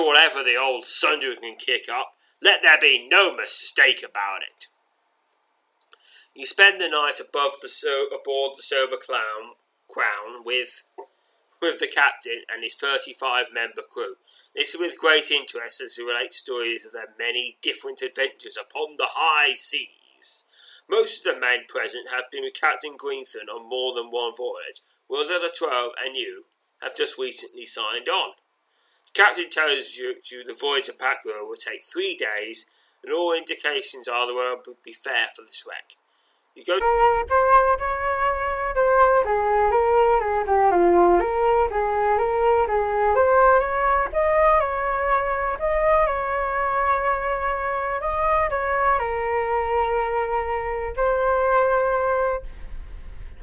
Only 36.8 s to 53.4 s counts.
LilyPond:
\new Staff \with { instrumentName = "flute" } { \time 4/4 \tempo 4 = 123 ais'4 c''4 cis''2 | c''4 gis'4 ais'4 gis'8 g'8 | f'4 ais'4 gis'4 ais'4 | gis'4 c''4 cis''4 dis''4 |
cis''2 dis''4 cis''4~ | cis''2. dis''4 | cis''4 ais'2.~ | ais'4 c''2. | }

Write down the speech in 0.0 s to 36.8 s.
whatever the old Sunder can kick up, let there be no mistake about it. You spend the night above the so- aboard the Silver Clown Crown with with the captain and his 35 member crew. Listen with great interest as he relates stories of their many different adventures upon the high seas. Most of the men present have been with Captain Greenthorn on more than one voyage, while the other twelve and you have just recently signed on. The captain tells you, you the voyage to Pakrur will take three days, and all indications are the world will be fair for this wreck. You go